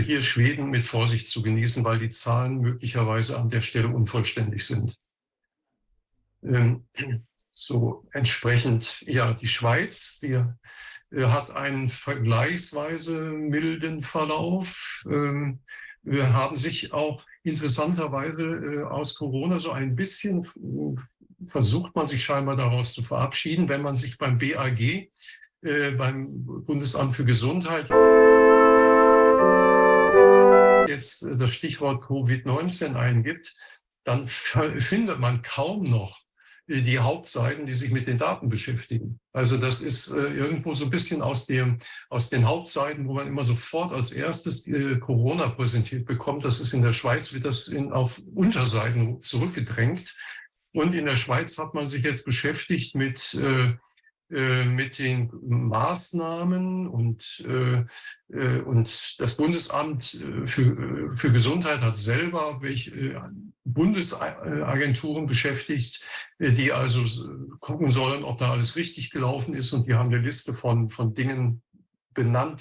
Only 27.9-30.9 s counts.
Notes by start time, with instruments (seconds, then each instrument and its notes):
27.90 tuba A3, trombone C4, horn E4, trumpet A4
29.37 tuba F#3, horn A4, trumpet D5
30.10 tuba G3, trombone B3, horn G4
30.50 trumpet E5